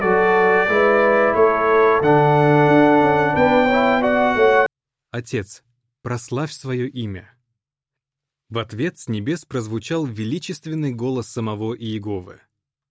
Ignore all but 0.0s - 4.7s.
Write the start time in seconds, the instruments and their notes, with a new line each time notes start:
0.00 tuba F#3, trombone F#4, horn A4, trumpet D5
0.68 tuba G#3, trombone E4, horn B4
1.34 tuba A3, horn A4, trumpet C#5
2.01 tuba D3, trombone D4, trumpet F#5
2.67 tuba D4
3.01 tuba C#4
3.32 tuba B3, horn B4, trumpet G5
3.65 horn C#5
3.72 trombone E4
4.00 trombone F#4, horn D5, trumpet F#5
4.35 tuba A3, horn C#5